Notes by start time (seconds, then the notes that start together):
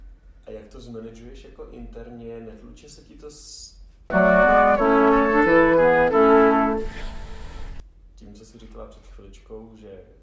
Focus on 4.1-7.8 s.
4.10 F#3 A3 F#4 D5
4.43 G#3 B3
4.76 A3 C#4 E4 C#5
5.11 A4
5.30 D4
5.44 E3 E4 B4
5.77 B3 G#4
6.09 A3 C#4 E4 A4